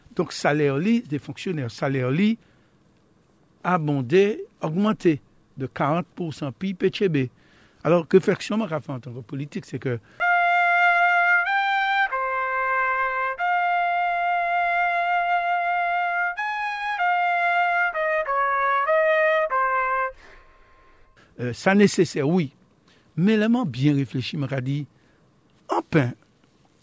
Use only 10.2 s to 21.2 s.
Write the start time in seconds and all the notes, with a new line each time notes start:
10.20 F5
11.45 G5
12.11 C5
13.38 F5
16.36 G#5
16.98 F5
17.93 D#5
18.26 C#5
18.86 D#5
19.50 C5